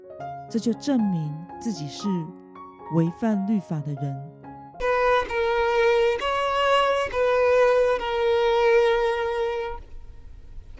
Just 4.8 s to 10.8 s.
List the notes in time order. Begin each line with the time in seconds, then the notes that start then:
4.80 B4
5.28 A#4
6.20 C#5
7.12 B4
7.98 A#4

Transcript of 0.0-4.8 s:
这就证明自己是违反律法的人。